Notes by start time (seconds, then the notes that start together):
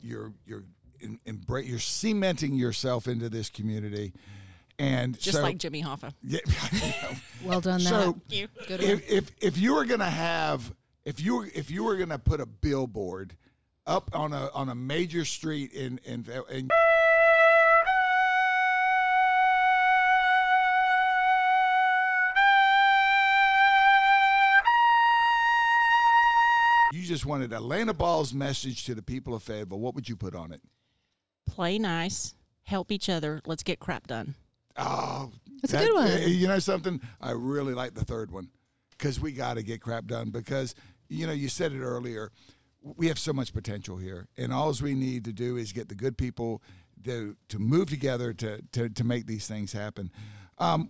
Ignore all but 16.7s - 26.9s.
16.70 E5
17.85 F#5
22.35 G5
24.65 A#5